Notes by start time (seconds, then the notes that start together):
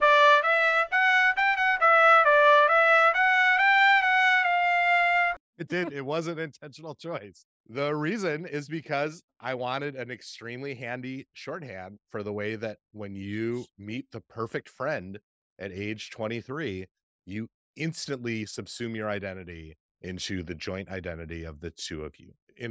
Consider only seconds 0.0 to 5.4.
0.01 D5
0.43 E5
0.91 F#5
1.36 G5
1.56 F#5
1.80 E5
2.24 D5
2.68 E5
3.14 F#5
3.58 G5
4.02 F#5
4.44 F5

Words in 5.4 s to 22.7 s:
it did it was an intentional choice. The reason is because I wanted an extremely handy shorthand for the way that when you meet the perfect friend at age 23, you instantly subsume your identity into the joint identity of the two of you in